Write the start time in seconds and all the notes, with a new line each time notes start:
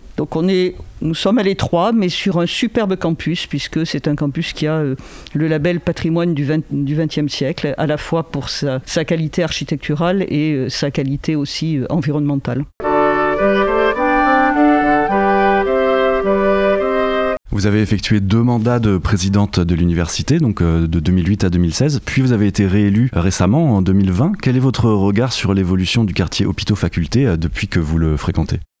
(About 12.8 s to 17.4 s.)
12.80 D3 F#4 A4 D5
13.37 G3 G4 B4
13.66 A3 C5
13.93 B3 D4 D5 G5
14.24 C4
14.53 D4 A4 F#5
14.81 D3
15.06 G3 G4 B4 G5
15.65 C4 C5 E5
16.22 G3 B4 D5
16.78 C4 C5 D#5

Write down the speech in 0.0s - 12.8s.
Donc on est, nous sommes à l'étroit, mais sur un superbe campus, puisque c'est un campus qui a euh, le label patrimoine du, XXe siècle, à la fois pour sa, qualité architecturale et euh, sa qualité aussi euh, environnementale.